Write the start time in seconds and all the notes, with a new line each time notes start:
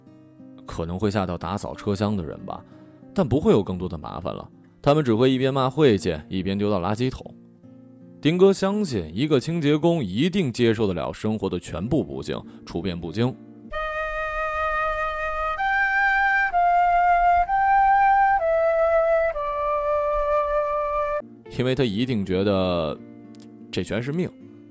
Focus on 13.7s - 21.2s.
13.71 D#5
15.57 G5
16.51 F5
17.46 G5
18.39 E5
19.33 D5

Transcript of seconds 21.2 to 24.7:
因为他一定觉得这全是命。